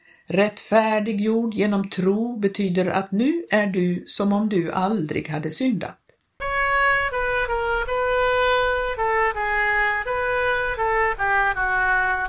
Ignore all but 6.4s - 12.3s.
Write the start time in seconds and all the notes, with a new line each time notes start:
6.40 C#5
7.11 B4
7.48 A#4
7.87 B4
8.97 A4
9.34 G#4
10.05 B4
10.77 A4
11.18 G4
11.54 F#4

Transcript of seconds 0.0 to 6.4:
Rättfärdiggjord genom tro betyder att nu är du som om du aldrig hade syndat.